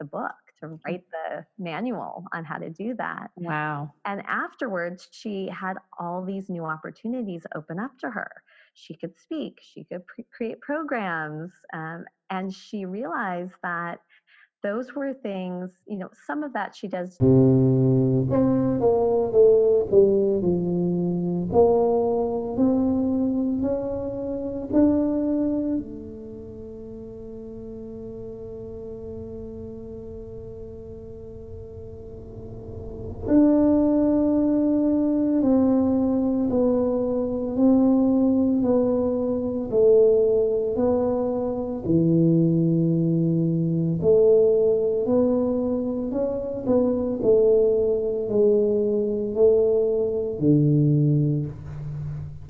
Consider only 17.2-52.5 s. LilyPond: \new Staff \with { instrumentName = "tuba" } { \time 4/4 \tempo 4 = 56 c4 c'8 ais8 a8 g8 f4 | ais4 c'4 cis'4 d'4 | a1~ | a2. d'4~ |
d'4 c'4 b4 c'4 | b4 a4 b4 e4~ | e4 a4 b4 cis'8 b8 | a4 gis4 a4 d4 | }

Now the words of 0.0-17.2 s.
book, to write the manual on how to do that. Wow. And afterwards, she had all these new opportunities open up to her. She could speak, she could pre- create programs, um, and she realized that those were things, you know, some of that she does